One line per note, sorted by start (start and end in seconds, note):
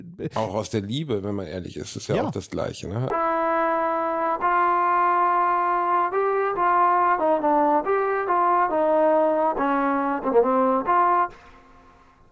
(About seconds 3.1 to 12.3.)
3.10 4.39 E4
4.41 6.12 F4
6.12 6.55 G4
6.55 7.19 F4
7.19 7.40 D#4
7.40 7.83 D4
7.85 8.27 G4
8.27 8.69 F4
8.69 9.56 D#4
9.57 10.22 C#4
10.23 10.31 C4
10.31 10.41 A#3
10.41 10.85 C4
10.86 11.29 F4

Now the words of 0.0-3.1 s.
äh, auch aus der Liebe, wenn man ehrlich ist, ist ja, ja, auch das Gleiche, ne?